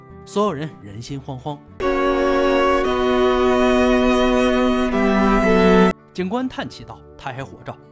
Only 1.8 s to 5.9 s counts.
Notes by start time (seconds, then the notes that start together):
1.80 A#3 C#4 F#4 C#5
2.84 B3 D#5
4.91 G3 G4 E5
5.41 F#3 A4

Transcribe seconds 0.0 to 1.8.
所有人人心惶惶。